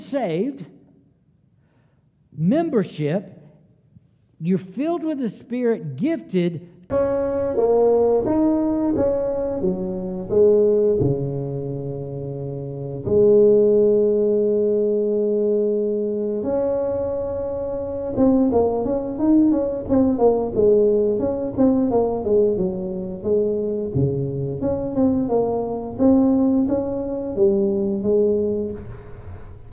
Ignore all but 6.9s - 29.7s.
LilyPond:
\new Staff \with { instrumentName = "tuba" } { \time 4/4 \tempo 4 = 88 cis'4 ais4 dis'4 cis'4 | fis4 gis4 cis2~ | cis4 gis2.~ | gis2 cis'2~ |
cis'8 c'8 ais8 cis'8 dis'8 cis'8 c'8 ais8 | gis4 cis'8 c'8 ais8 gis8 fis4 | gis4 cis4 cis'8 c'8 ais4 | c'4 cis'4 g4 gis4 | }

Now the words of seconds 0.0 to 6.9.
saved membership, you're filled with the Spirit, gifted